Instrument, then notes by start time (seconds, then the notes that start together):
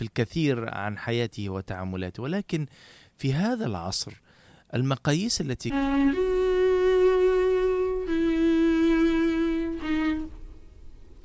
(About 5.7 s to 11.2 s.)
viola
5.70 C#4
6.13 F#4
8.07 E4
9.81 D#4